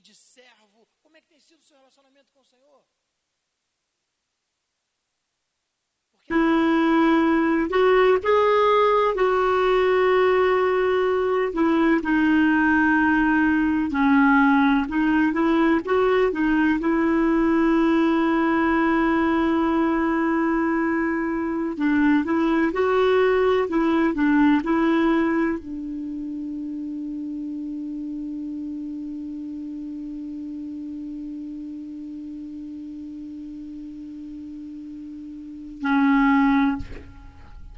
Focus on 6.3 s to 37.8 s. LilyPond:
\new Staff \with { instrumentName = "clarinet" } { \time 4/4 \tempo 4 = 63 e'4. fis'8 gis'4 fis'4~ | fis'4. e'8 dis'2 | cis'4 dis'8 e'8 fis'8 dis'8 e'4~ | e'1~ |
e'16 d'8 e'8 fis'4 e'8 d'8 e'8.~ | e'16 d'2.~ d'8.~ | d'1~ | d'2. cis'4 | }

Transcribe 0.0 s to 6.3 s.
de servo? Como é que tem sido o seu relacionamento com o Senhor? Porque